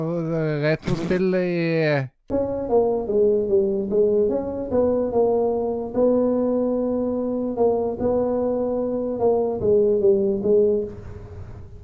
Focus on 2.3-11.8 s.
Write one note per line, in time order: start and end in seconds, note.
2.30 2.69 C#4
2.69 3.07 A#3
3.07 3.48 G#3
3.48 3.89 G3
3.90 4.29 G#3
4.29 4.70 C#4
4.71 5.11 B3
5.11 5.93 A#3
5.94 7.56 B3
7.56 7.97 A#3
7.99 9.19 B3
9.19 9.60 A#3
9.60 10.01 G#3
10.01 10.41 G3
10.43 10.84 G#3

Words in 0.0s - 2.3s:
eh, retrospill i,